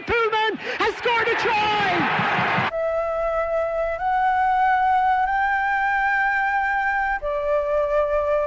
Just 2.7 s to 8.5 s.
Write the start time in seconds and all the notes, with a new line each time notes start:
2.70 E5
3.98 F#5
5.26 G5
7.21 D5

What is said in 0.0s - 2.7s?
Poolman has scored a try!